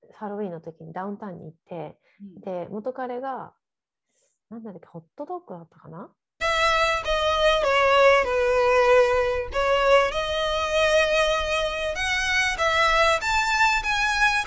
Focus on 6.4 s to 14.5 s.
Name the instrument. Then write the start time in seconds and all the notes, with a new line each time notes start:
violin
6.40 E5
7.04 D#5
7.63 C#5
8.24 B4
9.52 C#5
10.11 D#5
11.95 F#5
12.58 E5
13.21 A5
13.83 G#5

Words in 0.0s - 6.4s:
ハロウィンの時にダウンタウンに行ってうん。で元彼がなんだっけホットドッグだったかな？